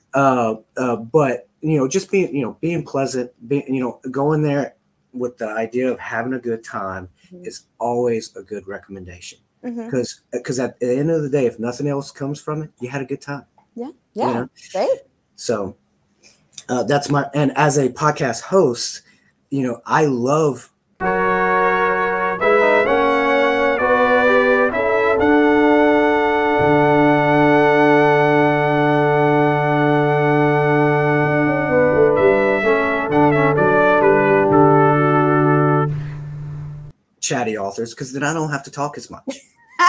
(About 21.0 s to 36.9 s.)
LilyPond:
<<
  \new Staff \with { instrumentName = "trumpet" } { \time 4/4 \tempo 4 = 129 cis''2. e''4 | fis''2 d''2 | e''4 fis''2.~ | fis''1~ |
fis''1~ | fis''1 | e''2 fis''8 e''8 d''4 | b'4 a'2. | }
  \new Staff \with { instrumentName = "horn" } { \time 4/4 ais'2. b'4 | cis''2 b'2 | a'1~ | a'1~ |
a'1~ | a'2. b'4~ | b'4 a'2.~ | a'8 g'4. fis'2 | }
  \new Staff \with { instrumentName = "trombone" } { \time 4/4 fis'2. e'8 dis'8 | cis'2 fis'4 g'4 | e'4 d'2.~ | d'1~ |
d'1~ | d'1~ | d'4 cis'4 d'8 cis'8 d'4~ | d'1 | }
  \new Staff \with { instrumentName = "tuba" } { \time 4/4 fis2. gis4 | ais2 b2 | cis'4 d'2. | d1~ |
d1~ | d2 d'8 cis'8 b8 a8 | g4 a4 d4 fis4 | g4 d2. | }
>>